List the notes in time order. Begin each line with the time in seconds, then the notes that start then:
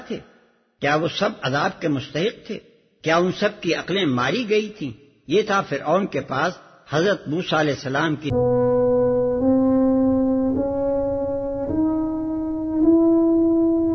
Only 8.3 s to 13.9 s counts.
8.30 B3
9.40 C4
10.55 C#4
11.69 D#4
12.82 E4